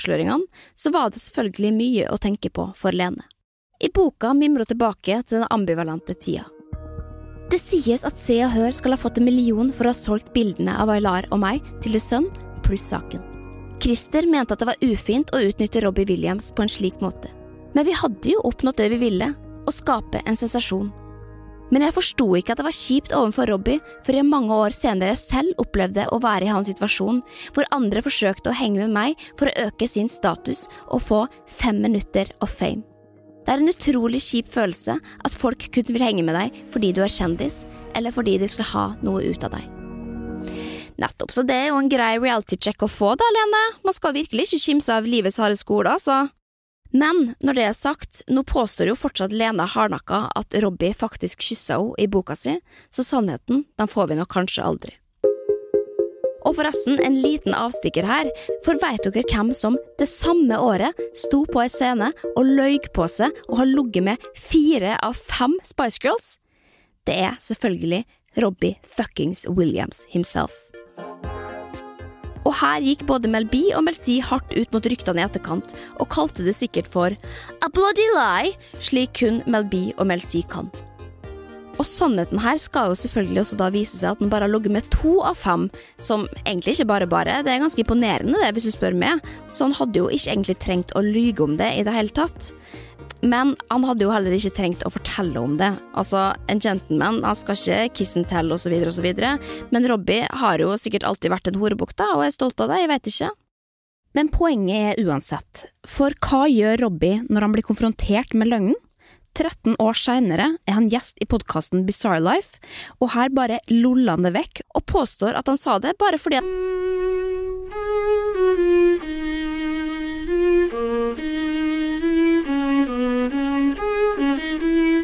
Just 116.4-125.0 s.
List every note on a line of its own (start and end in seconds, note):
116.40 117.69 F#4
117.71 118.34 G#4
118.34 118.55 F#4
118.55 118.98 F4
119.01 120.27 D#4
120.27 120.70 F4
120.71 121.14 A#3
121.17 122.01 D#4
122.01 122.44 E4
122.45 122.86 C#4
122.86 123.30 B3
123.30 123.73 C#4
123.77 124.17 G#4
124.17 124.37 C#4
124.37 124.58 D#4
124.61 125.03 E4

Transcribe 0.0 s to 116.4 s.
avsløringene, så var det selvfølgelig mye å tenke på for Lene. I boka mimrer tilbake til den ambivalente tida. Det sies at Se og Hør skal ha fått en million for å ha solgt bildene av Aylar og meg til The Sun pluss saken. Christer mente at det var ufint å utnytte Robbie Williams på en slik måte. Men vi hadde jo oppnådd det vi ville, å skape en sensasjon. Men jeg forsto ikke at det var kjipt overfor Robbie før jeg mange år senere selv opplevde å være i hans situasjon, hvor andre forsøkte å henge med meg for å øke sin status og få fem minutter of fame. Det er en utrolig kjip følelse at folk kun vil henge med deg fordi du er kjendis, eller fordi de skal ha noe ut av deg. Nettopp, så det er jo en grei reality check å få, da, Lene. Man skal virkelig ikke kimse av livets harde skole, altså. Men når det er sagt, nå påstår jo fortsatt Lene hardnakka at Robbie faktisk kyssa henne i boka si, så sannheten den får vi nok kanskje aldri. Og forresten, en liten avstikker her, for veit dere hvem som det samme året sto på ei scene og løy på seg og har ligget med fire av fem Spice Girls? Det er selvfølgelig Robbie fuckings Williams himself. Og her gikk både Mel B og Mel C hardt ut mot ryktene i etterkant, og kalte det sikkert for a bloody lie, slik kun Mel B og Mel C kan. Og sannheten her skal jo selvfølgelig også da vise seg at den bare har ligget med to av fem, som egentlig ikke bare bare, det er ganske imponerende det, hvis du spør meg, så han hadde jo ikke egentlig trengt å lyge om det i det hele tatt. Men han hadde jo heller ikke trengt å fortelle om det. Altså, En gentleman han skal ikke kiss and tell osv., osv., men Robbie har jo sikkert alltid vært en horebukk, da, og er stolt av det, jeg veit ikke. Men poenget er uansett, for hva gjør Robbie når han blir konfrontert med løgnen? 13 år seinere er han gjest i podkasten Bizarre Life, og her bare loller han det vekk og påstår at han sa det bare fordi